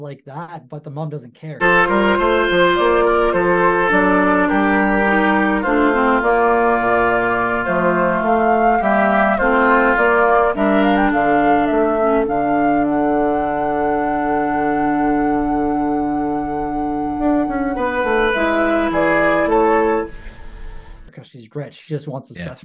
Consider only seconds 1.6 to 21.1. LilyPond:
<<
  \new Staff \with { instrumentName = "flute" } { \time 4/4 \tempo 4 = 104 c''2 d''4 c''4 | d''4 ais'2 c''4 | d''2~ d''8 c''4 f''8~ | f''8 e''4 c''4 d''4 e''8 |
f''16 g''16 f''4 e''4 f''4 fis''8~ | fis''1~ | fis''1~ | fis''4 e''4 d''4 cis''4 | }
  \new Staff \with { instrumentName = "oboe" } { \time 4/4 a'8 ais'8 c''4. ais'8 a'4~ | a'4 g'2 f'4~ | f'1~ | f'8 g'4 f'2 ais'8~ |
ais'8 a'2.~ a'8~ | a'1~ | a'1 | b'2 gis'4 a'4 | }
  \new Staff \with { instrumentName = "clarinet" } { \time 4/4 f'1 | d'2 dis'4 d'8 c'8 | ais2~ ais8 a4.~ | a8 ais4 c'4 ais4 d'8~ |
d'2 cis'8 d'4.~ | d'1~ | d'1~ | d'4 e'2. | }
  \new Staff \with { instrumentName = "bassoon" } { \time 4/4 f8 g8 a8 f8 ais4 f4 | fis4 g2 a4 | ais4 ais,4. f4 a8~ | a8 g4 a4 ais4 g8~ |
g8 d4 a4 d4.~ | d1~ | d2. d'8 cis'8 | b8 a8 gis4 e4 a4 | }
>>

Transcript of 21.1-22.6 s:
because she's rich she just wants what's Yeah. best